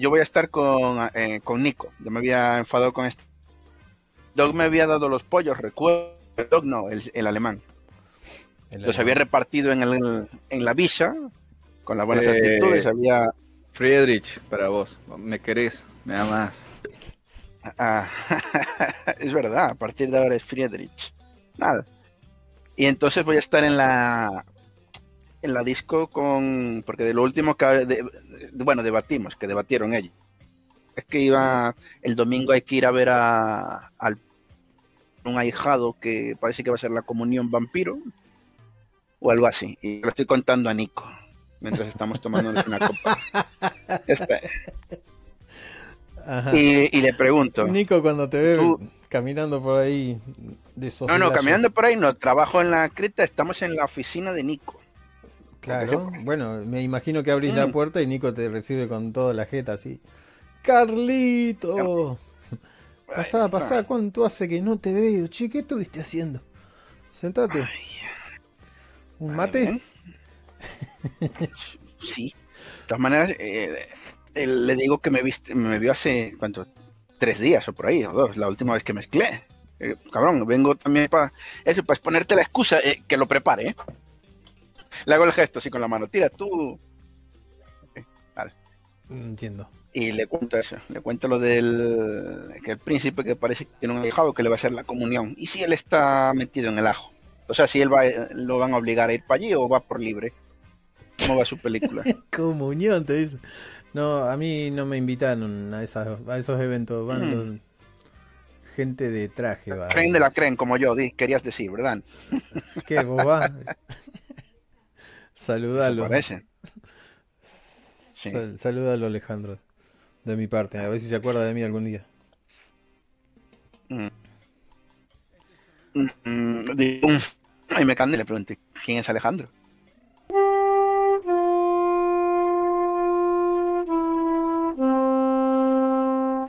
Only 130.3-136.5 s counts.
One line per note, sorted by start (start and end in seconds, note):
130.30 131.18 G4
131.22 133.84 F4
133.84 134.72 E4
134.74 136.48 C4